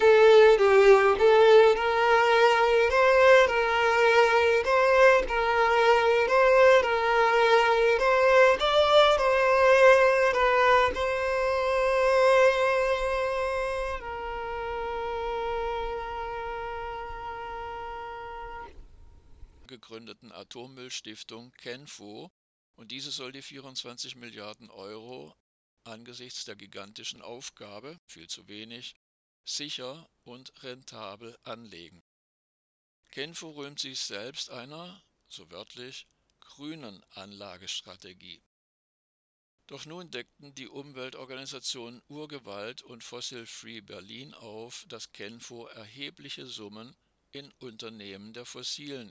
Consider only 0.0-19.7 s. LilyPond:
\new Staff \with { instrumentName = "violin" } { \time 4/4 \tempo 4 = 103 a'4 g'4 a'4 ais'4~ | ais'4 c''4 ais'2 | c''4 ais'4.~ ais'16 c''4 ais'16~ | ais'4.~ ais'16 c''4 d''4 c''16~ |
c''4.~ c''16 b'4 c''4~ c''16~ | c''1 | ais'1~ | ais'1 | }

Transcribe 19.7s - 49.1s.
gegründeten Atommüllstiftung Kenfo und diese soll die 24 Milliarden Euro angesichts der gigantischen Aufgabe, viel zu wenig, sicher und rentabel anlegen. Kenfo rühmt sich selbst einer, so wörtlich, grünen Anlagestrategie. Doch nun deckten die Umweltorganisationen Urgewalt und Fossil Free Berlin auf, dass Kenfo erhebliche Summen in Unternehmen der fossilen